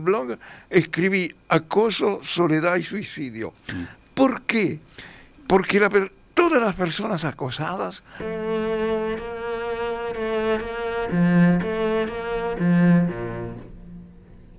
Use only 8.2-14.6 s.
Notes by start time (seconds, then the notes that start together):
8.20 A3
9.17 A#3
10.14 A3
10.60 A#3
11.11 F3
11.62 A3
12.07 A#3
12.59 F3
13.07 A#2